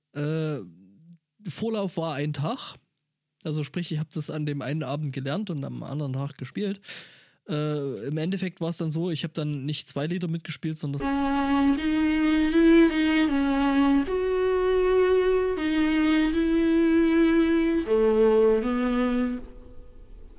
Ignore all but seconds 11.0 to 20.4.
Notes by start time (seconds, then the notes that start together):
11.00 C#4
11.77 D#4
12.52 E4
12.90 D#4
13.28 C#4
14.07 F#4
15.56 D#4
16.33 E4
17.86 A3
18.62 B3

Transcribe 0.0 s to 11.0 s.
Äh, Vorlauf war ein Tag also sprich, ich habe das an dem einen Abend gelernt und am anderen Tag gespielt. Äh, Im Endeffekt war es dann so, ich habe dann nicht zwei Lieder mitgespielt, sondern